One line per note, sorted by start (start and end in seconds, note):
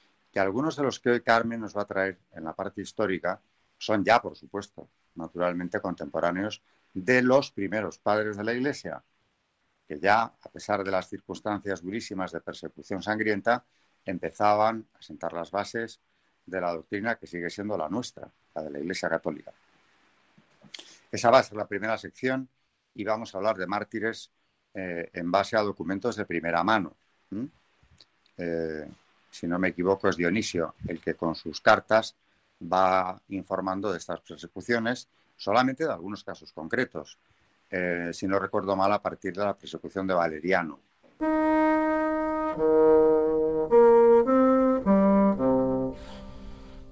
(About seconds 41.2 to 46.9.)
41.20 42.56 D#4
42.56 43.67 D#3
43.69 44.25 A#3
44.25 44.80 C4
44.85 45.35 G3
45.35 45.91 C3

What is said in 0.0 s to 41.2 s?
que algunos de los que hoy Carmen nos va a traer en la parte histórica son ya, por supuesto, naturalmente contemporáneos de los primeros padres de la Iglesia, que ya, a pesar de las circunstancias durísimas de persecución sangrienta, empezaban a sentar las bases de la doctrina que sigue siendo la nuestra, la de la Iglesia Católica. Esa va a ser la primera sección y vamos a hablar de mártires eh, en base a documentos de primera mano. Eh, si no me equivoco, es Dionisio el que con sus cartas va informando de estas persecuciones, solamente de algunos casos concretos. Eh, si no recuerdo mal, a partir de la persecución de Valeriano,